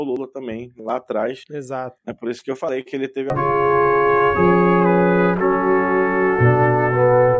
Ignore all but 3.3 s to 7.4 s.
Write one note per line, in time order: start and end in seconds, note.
3.30 4.32 C#3
3.30 4.35 F4
3.30 4.84 C#5
3.39 4.36 G#4
4.35 5.36 F3
4.35 5.38 C#4
4.35 5.36 G#4
4.84 5.35 B4
5.36 6.37 F#3
5.36 6.40 C#4
5.36 7.40 F#4
5.36 7.40 A4
6.39 7.40 B2
6.39 6.92 D4
6.92 7.40 B3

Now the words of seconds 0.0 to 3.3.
Lula também, lá atrás. Exato. É por isso que eu falei que ele teve